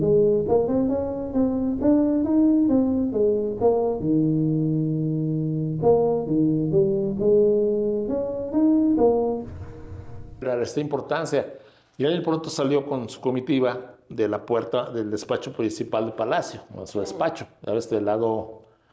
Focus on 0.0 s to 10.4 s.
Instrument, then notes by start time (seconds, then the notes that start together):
tuba
0.00 G#3
0.48 A#3
0.67 C4
0.88 C#4
1.33 C4
1.81 D4
2.24 D#4
2.68 C4
3.12 G#3
3.60 A#3
4.00 D#3
5.82 A#3
6.26 D#3
6.71 G3
7.19 G#3
8.08 C#4
8.52 D#4
8.97 A#3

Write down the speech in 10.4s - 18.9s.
esta importancia. Y él pronto salió con su comitiva de la puerta del despacho principal de Palacio, en su despacho, ¿sabes? Del lado,